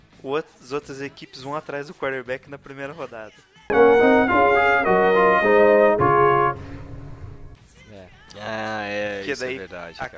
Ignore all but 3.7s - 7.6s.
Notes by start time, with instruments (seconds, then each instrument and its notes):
3.70 tuba A#3, trombone C#4, horn A#4, trumpet F#5
3.99 tuba C4, trombone D#4
4.28 tuba C#4, trombone F4, horn G#4, trumpet F5
4.54 trombone G#4
4.81 tuba F#3, trombone F#4, horn A#4, trumpet D#5
5.14 trombone F4
5.41 tuba G#3, trombone D#4, horn C5
5.94 tuba C#3, trombone F4, horn G#4, trumpet C#5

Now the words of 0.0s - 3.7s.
as outras equipes vão atrás do quarterback na primeira rodada.